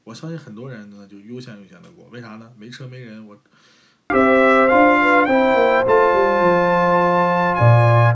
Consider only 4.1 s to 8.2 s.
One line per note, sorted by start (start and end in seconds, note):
4.10 4.70 C4
4.10 4.68 G4
4.10 5.00 C5
4.10 4.67 E5
4.67 5.27 D4
4.67 5.28 F4
4.67 5.25 F5
5.01 5.27 B4
5.25 5.54 C4
5.25 5.86 E4
5.25 7.58 C5
5.25 5.83 G5
5.54 5.83 A#3
5.86 6.13 A3
5.86 8.15 F4
5.86 7.55 A5
6.13 6.40 G3
6.40 7.56 F3
7.55 8.15 A#2
7.55 8.15 D5
7.55 8.12 G#5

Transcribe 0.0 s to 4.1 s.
我相信很多人呢就悠闲悠闲的过，为啥呢？没车没人，我